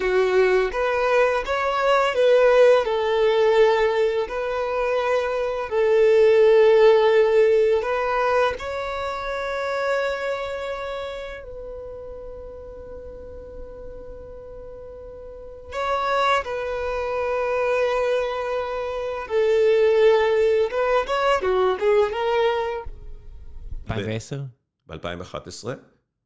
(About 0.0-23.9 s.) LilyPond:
\new Staff \with { instrumentName = "violin" } { \time 4/4 \tempo 4 = 84 fis'4 b'4 cis''4 b'4 | a'2 b'2 | a'2. b'4 | cis''1 |
b'1~ | b'2 cis''4 b'4~ | b'2. a'4~ | a'4 b'8 cis''8 fis'8 gis'8 ais'4 | }